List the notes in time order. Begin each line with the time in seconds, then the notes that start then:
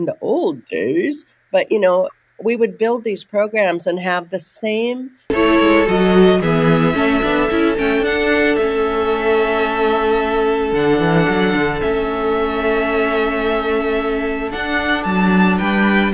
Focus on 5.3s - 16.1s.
5.30 A3 E4 A4 C#5
5.60 G#3
5.86 F#3 F#4 D#5
6.40 E3 B3 G#4 E5
6.94 A3 C#4 A4
7.21 B3 D4
7.50 C#4 E4
7.76 A3 C#4 G5
8.00 D4 F#5
8.55 A3 C#4 E5
10.72 D3 D4 F#5
10.99 E3
11.29 F#3
11.53 D3
11.80 A3 C#4 E5
14.50 D4 F#5
15.03 F#3 A5
15.58 G3 B4 G5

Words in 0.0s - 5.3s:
the old days, but you know, we would build these programs and have the same,